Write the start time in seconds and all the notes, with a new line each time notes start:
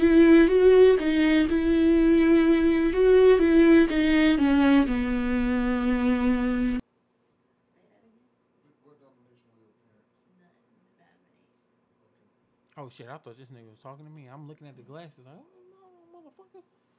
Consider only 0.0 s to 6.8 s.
0.00 E4
0.48 F#4
0.99 D#4
1.49 E4
2.93 F#4
3.39 E4
3.89 D#4
4.37 C#4
4.87 B3